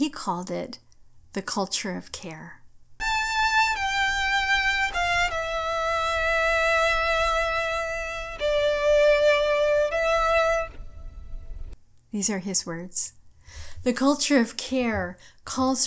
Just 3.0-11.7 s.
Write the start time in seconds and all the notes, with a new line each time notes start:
3.00 A5
3.76 G5
4.94 F5
5.30 E5
8.40 D5
9.91 E5